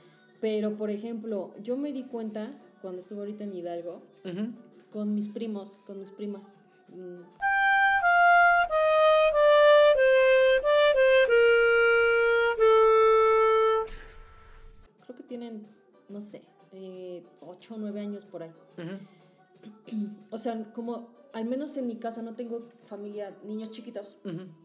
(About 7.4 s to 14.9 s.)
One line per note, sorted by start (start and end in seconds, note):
7.40 8.01 G5
8.01 8.66 F5
8.69 9.32 D#5
9.32 9.95 D5
9.95 10.59 C5
10.62 10.94 D5
10.94 11.26 C5
11.28 12.57 A#4
12.57 13.86 A4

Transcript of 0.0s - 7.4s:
Pero, por ejemplo, yo me di cuenta cuando estuve ahorita en Hidalgo con mis primos, con mis primas. Mm,